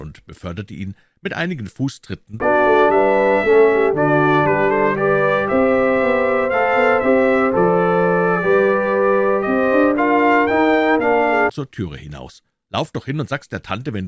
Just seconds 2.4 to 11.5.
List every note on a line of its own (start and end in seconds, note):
2.40 2.65 B3
2.40 3.45 D4
2.40 2.92 F#4
2.40 2.91 D5
2.65 2.89 A3
2.89 3.40 G3
2.89 3.44 B4
2.89 3.93 E5
3.44 3.93 A3
3.44 3.94 C#4
3.44 3.69 A4
3.73 3.96 G4
3.93 4.44 D3
3.93 4.96 D4
3.93 4.46 F#4
3.93 4.46 D5
4.44 5.46 G3
4.44 4.68 G4
4.44 4.70 B4
4.68 4.94 A4
4.68 4.96 C5
4.96 6.50 G4
4.96 5.47 B4
4.96 5.47 D5
5.47 6.02 C4
5.47 8.41 C5
5.47 6.50 E5
6.02 6.52 B3
6.50 6.75 A3
6.50 7.03 A4
6.50 6.99 F5
6.75 7.01 B3
6.99 7.54 C4
6.99 7.52 G4
6.99 7.50 E5
7.52 8.43 F3
7.52 8.42 A4
7.52 9.41 D5
8.41 9.46 G3
8.41 9.95 G4
8.41 9.44 B4
9.41 9.71 C4
9.41 9.95 C5
9.41 9.92 D#5
9.71 10.48 D4
9.95 10.48 F4
9.95 11.23 A#4
9.95 10.46 F5
10.46 10.98 D#4
10.46 11.01 D#4
10.46 10.98 G5
10.98 11.49 A#3
10.98 11.50 D4
10.98 11.50 F5
11.28 11.50 G#4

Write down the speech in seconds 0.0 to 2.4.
und beförderte ihn mit einigen Fußtritten